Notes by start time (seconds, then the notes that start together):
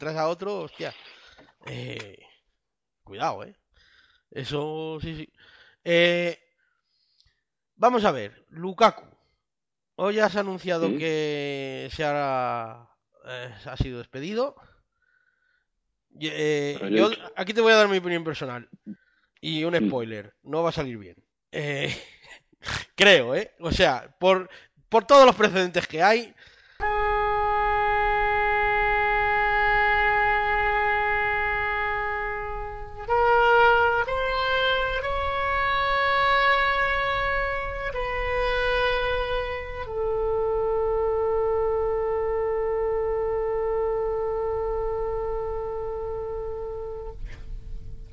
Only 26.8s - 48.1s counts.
26.80 G#4
33.07 A#4
34.07 C5
35.02 C#5
37.93 B4
39.86 A4